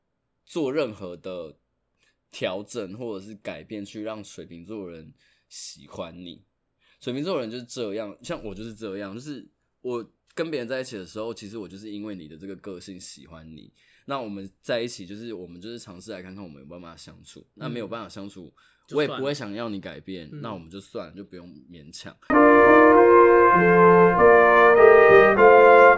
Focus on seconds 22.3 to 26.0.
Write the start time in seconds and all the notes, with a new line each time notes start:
22.30 D4 F4 A#4 D5
22.65 D#4
22.94 F4 C5
23.53 F3 A4
24.14 A#3 A#4 D5
24.75 A3 G4 D#5
25.09 G3
25.36 A3 F4 C5 F5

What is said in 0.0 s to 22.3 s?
做任何的调整或者是改变，去让水瓶座的人喜欢你。水瓶座的人就是这样，像我就是这样，就是我跟别人在一起的时候，其实我就是因为你的这个个性喜欢你。那我们在一起，就是我们就是尝试来看看我们有办法相处。那没有办法相处。我也不会想要你改变，嗯、那我们就算了，就不用勉强。